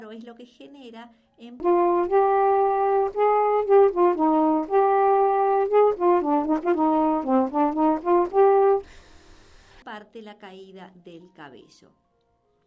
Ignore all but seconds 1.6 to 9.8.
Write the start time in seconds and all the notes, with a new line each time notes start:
1.60 F4
2.07 G4
3.14 G#4
3.64 G4
3.91 F4
4.15 D#4
4.67 G4
5.68 G#4
5.96 F4
6.21 D4
6.45 D#4
6.62 F4
6.74 D#4
7.23 C4
7.50 D4
7.73 D#4
8.01 F4
8.31 G4